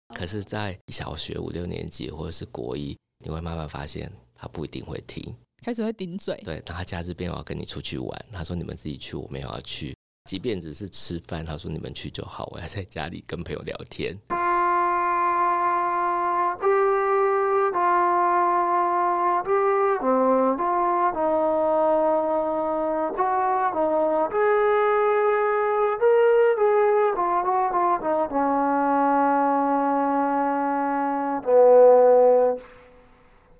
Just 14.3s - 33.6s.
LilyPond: \new Staff \with { instrumentName = "trombone" } { \time 4/4 \tempo 4 = 105 f'1 | g'2 f'2~ | f'4 g'4 c'4 f'4 | dis'2.~ dis'8 fis'8~ |
fis'8 dis'4 gis'2~ gis'8~ | gis'8 ais'4 gis'4 f'8 fis'8 f'8 | dis'8 cis'2.~ cis'8~ | cis'2 b2 | }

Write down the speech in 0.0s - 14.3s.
可是，在小学五六年级或者是国一，你会慢慢发现他不一定会听，开始会顶嘴。对，当他假日边我要跟你出去玩，他说你们自己去，我没有要去。即便只是吃饭，他说你们去就好，我要 在家里跟朋友聊天。